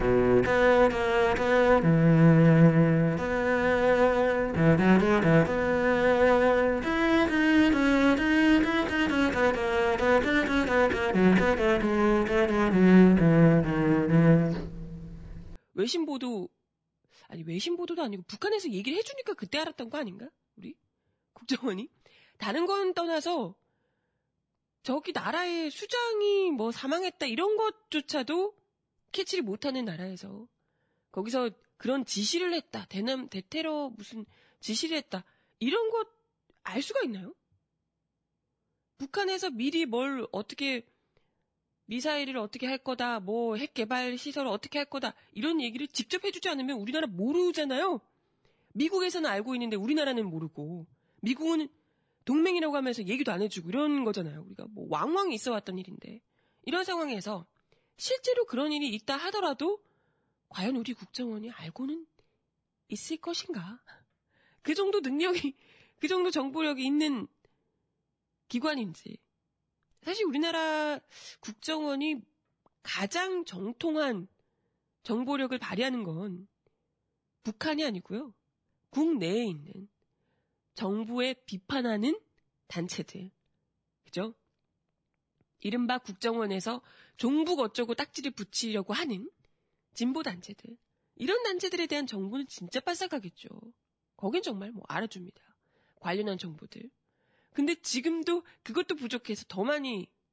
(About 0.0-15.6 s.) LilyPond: \new Staff \with { instrumentName = "cello" } { \time 4/4 \tempo 4 = 132 b,4 b4 ais4 b4 | e2. b4~ | b2 e8 fis8 gis8 e8 | b2. e'4 |
dis'4 cis'4 dis'4 e'8 dis'8 | cis'8 b8 ais4 b8 d'8 cis'8 b8 | ais8 fis8 b8 a8 gis4 a8 gis8 | fis4 e4 dis4 e4 | }